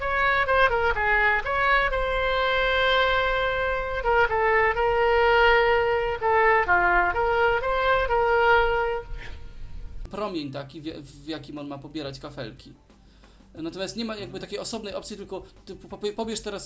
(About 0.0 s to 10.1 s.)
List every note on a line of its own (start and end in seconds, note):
0.00 0.47 C#5
0.47 0.69 C5
0.69 0.93 A#4
0.95 1.42 G#4
1.44 1.90 C#5
1.90 4.03 C5
4.03 4.27 A#4
4.29 4.75 A4
4.75 6.18 A#4
6.21 6.66 A4
6.66 7.13 F4
7.13 7.61 A#4
7.61 8.08 C5
8.08 9.04 A#4